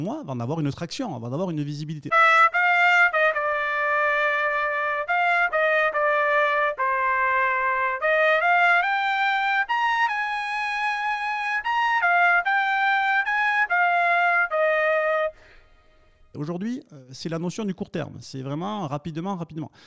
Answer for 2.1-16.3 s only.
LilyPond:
\new Staff \with { instrumentName = "trumpet" } { \time 4/4 \tempo 4 = 145 e''4 f''4. dis''8 d''4~ | d''2.~ d''16 f''8.~ | f''16 dis''4 d''2 c''8.~ | c''2~ c''16 dis''4 f''8.~ |
f''16 g''2 ais''4 gis''8.~ | gis''2. ais''4 | f''4 g''2 gis''4 | f''2 dis''2 | }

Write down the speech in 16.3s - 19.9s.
Aujourd'hui, euh, c'est la notion du court terme. C'est vraiment rapidement, rapidement.